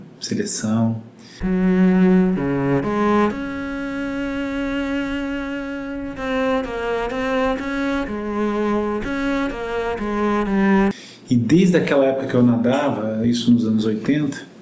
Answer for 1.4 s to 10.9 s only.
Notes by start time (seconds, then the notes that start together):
1.42 F#3
2.36 C#3
2.83 G#3
3.30 C#4
6.16 C4
6.64 A#3
7.10 C4
7.59 C#4
8.07 G#3
9.04 C#4
9.50 A#3
9.98 G#3
10.46 G3